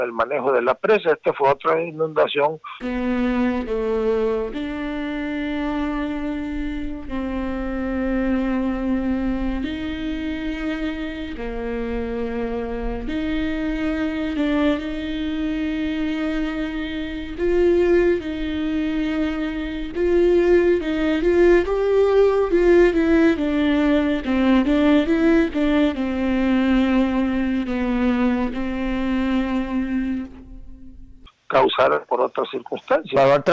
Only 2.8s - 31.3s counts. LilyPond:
\new Staff \with { instrumentName = "viola" } { \time 4/4 \tempo 4 = 70 b4 a4 d'2~ | d'4 c'2. | dis'2 ais2 | dis'4. d'8 dis'2~ |
dis'4 f'4 dis'2 | f'4 dis'8 f'8 g'4 f'8 e'8 | d'4 c'8 d'8 e'8 d'8 c'4~ | c'4 b4 c'2 | }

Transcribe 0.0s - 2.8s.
el manejo de la presa. Esta fue otra inundación